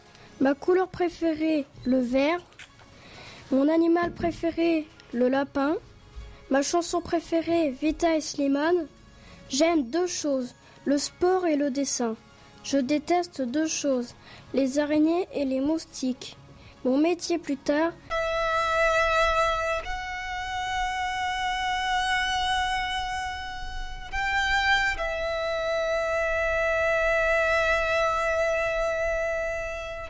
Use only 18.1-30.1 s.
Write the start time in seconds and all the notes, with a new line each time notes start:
18.10 E5
19.85 F#5
24.11 G5
24.97 E5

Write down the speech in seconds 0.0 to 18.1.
Ma couleur préférée, le vert. Mon animal préféré, le lapin. Ma chanson préférée, Vita et Slimane. J'aime deux choses, le sport et le dessin. Je déteste deux choses, les araignées et les moustiques. Mon métier plus tard,